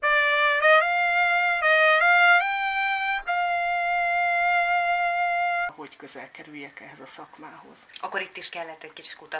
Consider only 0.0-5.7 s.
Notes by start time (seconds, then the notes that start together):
0.02 D5
0.61 D#5
0.81 F5
1.62 D#5
2.00 F5
2.40 G5
3.27 F5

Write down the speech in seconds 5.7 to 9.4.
hogy közel kerüljek ehhez a szakmához. Akkor itt is kellett egy kicsit